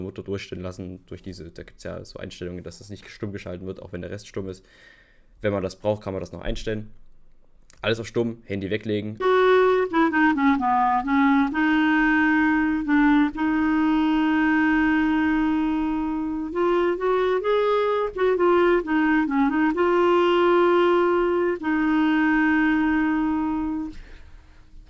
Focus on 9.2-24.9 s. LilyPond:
\new Staff \with { instrumentName = "clarinet" } { \time 4/4 \tempo 4 = 131 fis'4. e'8 dis'8 cis'8 b4 | cis'4 dis'2. | d'4 dis'2.~ | dis'1 |
f'4 fis'4 gis'4. fis'8 | f'4 dis'4 cis'8 dis'8 f'4~ | f'2. dis'4~ | dis'1 | }